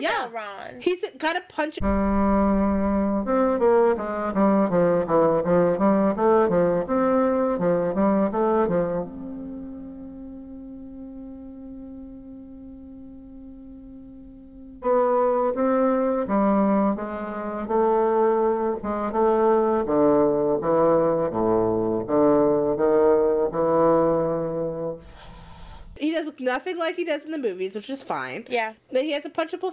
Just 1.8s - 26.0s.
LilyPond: \new Staff \with { instrumentName = "bassoon" } { \time 4/4 \tempo 4 = 83 g2 c'8 ais8 gis8 g8 | f8 e8 f8 g8 a8 f8 c'4 | f8 g8 a8 f8 c'2~ | c'1~ |
c'2 b4 c'4 | g4 gis4 a4. gis8 | a4 d4 e4 a,4 | d4 dis4 e2 | }